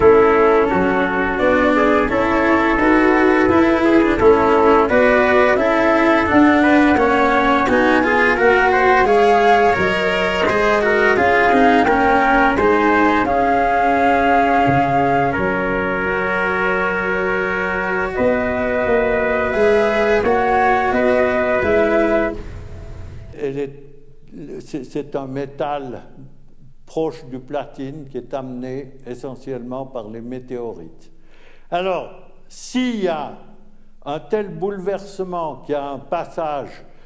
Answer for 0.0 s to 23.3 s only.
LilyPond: <<
  \new Staff \with { instrumentName = "flute" } { \time 4/4 \tempo 4 = 86 a'2 d''4 cis''4 | b'2 a'4 d''4 | e''4 fis''2 gis''4 | fis''4 f''4 dis''2 |
f''4 g''4 gis''4 f''4~ | f''2 cis''2~ | cis''2 dis''2 | e''4 fis''4 dis''4 e''4 | }
  \new Staff \with { instrumentName = "trumpet" } { \time 4/4 e'4 fis'4. gis'8 a'4~ | a'4. gis'8 e'4 b'4 | a'4. b'8 cis''4 fis'8 gis'8 | ais'8 c''8 cis''2 c''8 ais'8 |
gis'4 ais'4 c''4 gis'4~ | gis'2 ais'2~ | ais'2 b'2~ | b'4 cis''4 b'2 | }
  \new Staff \with { instrumentName = "cello" } { \time 4/4 cis'2 d'4 e'4 | fis'4 e'8. d'16 cis'4 fis'4 | e'4 d'4 cis'4 dis'8 f'8 | fis'4 gis'4 ais'4 gis'8 fis'8 |
f'8 dis'8 cis'4 dis'4 cis'4~ | cis'2. fis'4~ | fis'1 | gis'4 fis'2 e'4 | }
  \new Staff \with { instrumentName = "tuba" } { \time 4/4 a4 fis4 b4 cis'4 | dis'4 e'4 a4 b4 | cis'4 d'4 ais4 b4 | ais4 gis4 fis4 gis4 |
cis'8 c'8 ais4 gis4 cis'4~ | cis'4 cis4 fis2~ | fis2 b4 ais4 | gis4 ais4 b4 gis4 | }
>>